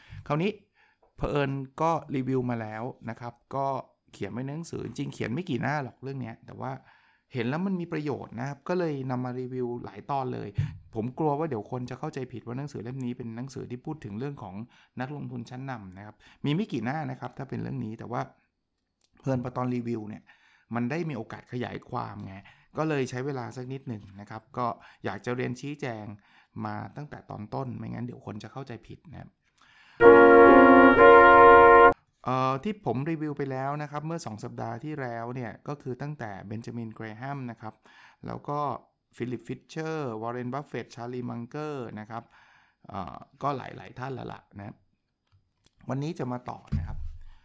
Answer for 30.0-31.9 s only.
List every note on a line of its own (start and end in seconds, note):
30.00 30.49 A#3
30.00 30.98 C#4
30.00 30.95 F4
30.00 31.93 A#4
30.49 30.96 C4
30.96 31.93 C#4
30.96 31.93 F4
30.96 31.92 A#4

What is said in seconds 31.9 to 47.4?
ที่ผมรีวิวไปแล้วนะครับ เมื่อ 2 สัปดาห์ที่แล้วเนี่ย ก็คือตั้งแต่เบนจามินเกรแฮมนะครับ แล้วก็ฟิลิปฟิชเชอร์วอร์เรนบัฟเฟตชาลีมังเกอร์นะครับก็หลาย ๆ ท่านแล้วละนะวันนี้จะมาต่อนะครับ